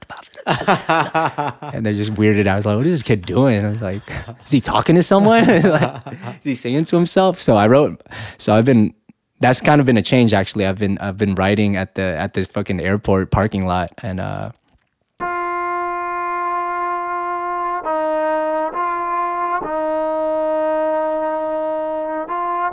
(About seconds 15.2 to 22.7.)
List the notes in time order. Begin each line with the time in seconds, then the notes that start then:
15.20 F4
17.84 D#4
18.73 F4
19.63 D#4
22.27 F4